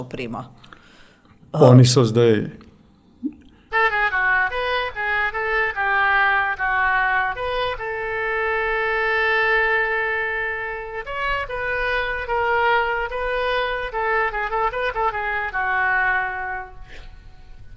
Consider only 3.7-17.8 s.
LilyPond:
\new Staff \with { instrumentName = "oboe" } { \time 4/4 \tempo 4 = 147 a'8 gis'8 fis'4 b'4 gis'4 | a'4 g'2 fis'4~ | fis'4 b'4 a'2~ | a'1~ |
a'2 cis''4 b'4~ | b'4 ais'2 b'4~ | b'4 a'4 gis'8 a'8 b'8 a'8 | gis'4 fis'2. | }